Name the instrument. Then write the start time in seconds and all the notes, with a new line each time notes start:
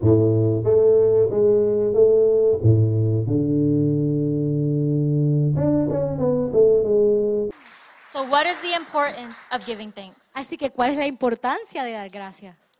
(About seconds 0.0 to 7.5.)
tuba
0.01 A2
0.63 A3
1.30 G#3
1.93 A3
2.63 A2
3.26 D3
5.55 D4
5.90 C#4
6.18 B3
6.52 A3
6.83 G#3